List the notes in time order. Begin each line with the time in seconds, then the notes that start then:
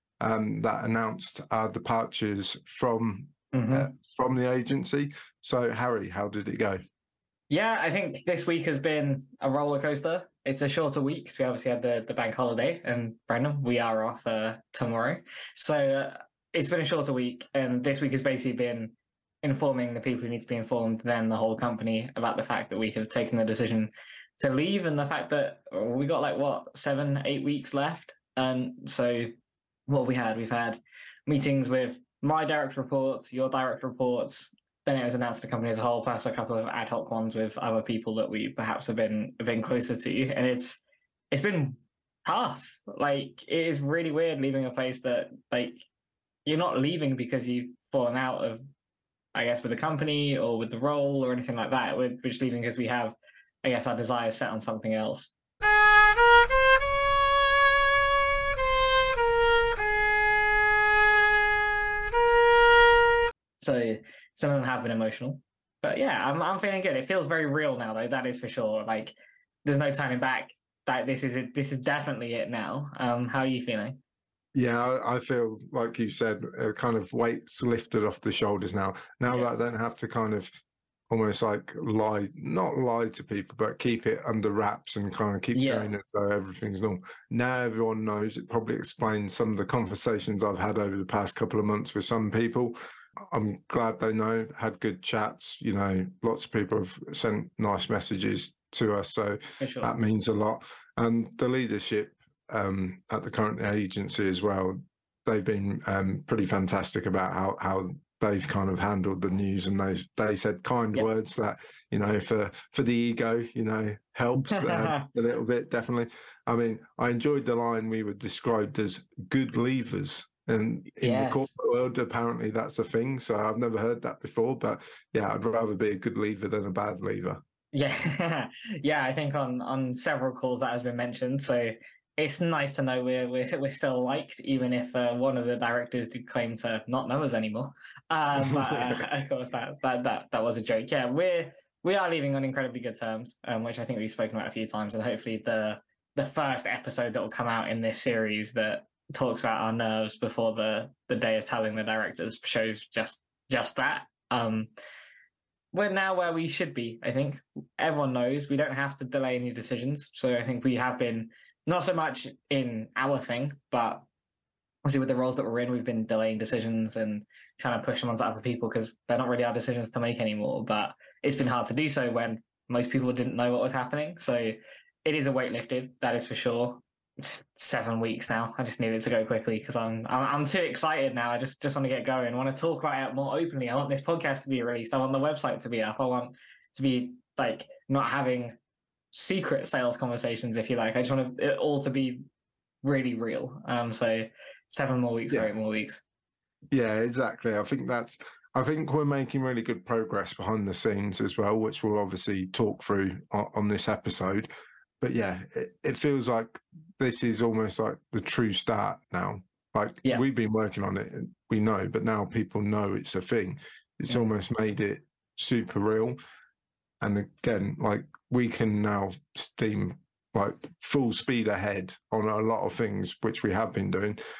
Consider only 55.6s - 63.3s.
55.61 G#4
56.16 A#4
56.49 C5
56.79 C#5
58.56 C5
59.16 A#4
59.77 G#4
62.12 A#4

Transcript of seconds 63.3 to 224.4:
So some of them have been emotional but yeah, I'm I'm feeling good. It feels very real now, though. That is for sure. Like there's no turning back. That this is it. This is definitely it now. Um, how are you feeling? Yeah, I, feel like you said, a kind of weights lifted off the shoulders now. Now yeah. that I don't have to kind of almost like lie, not lie to people, but keep it under wraps and kind of keep yeah. going as though everything's normal. Now everyone knows. It probably explains some of the conversations I've had over the past couple of months with some people I'm glad they know, had good chats. You know, lots of people have sent nice messages to us. So sure. that means a lot. And the leadership um, at the current agency as well, they've been um, pretty fantastic about how, how they've kind of handled the news and they they said kind yep. words that you know for for the ego you know helps uh, a little bit definitely i mean i enjoyed the line we were described as good leavers and in yes. the corporate world, apparently that's a thing. So I've never heard that before. But yeah, I'd rather be a good leaver than a bad leaver. Yeah, yeah. I think on on several calls that has been mentioned. So it's nice to know we're we're, we're still liked, even if uh, one of the directors did claim to not know us anymore. Um, but uh, of course, that that that that was a joke. Yeah, we're we are leaving on incredibly good terms, um, which I think we've spoken about a few times, and hopefully the the first episode that will come out in this series that talks about our nerves before the the day of telling the directors shows just just that. Um, we're now where we should be. I think everyone knows we don't have to delay any decisions. So I think we have been not so much in our thing, but obviously with the roles that we're in, we've been delaying decisions and trying to push them onto other people because they're not really our decisions to make anymore. But it's been hard to do so when most people didn't know what was happening. So it is a weight lifted, that is for sure. Seven weeks now. I just need it to go quickly because I'm, I'm, I'm too excited now. I just just want to get going. I want to talk about it more openly. I want this podcast to be released. I want the website to be up. I want to be like not having secret sales conversations, if you like. I just want it all to be really real. Um, so seven more weeks yeah. or eight more weeks. Yeah, exactly. I think that's. I think we're making really good progress behind the scenes as well, which we'll obviously talk through on, on this episode. But yeah, it, it, feels like this is almost like the true start now. Like yeah. we've been working on it, we know, but now people know it's a thing. It's yeah. almost made it super real. And again, like we can now steam like full speed ahead on a lot of things, which we have been doing.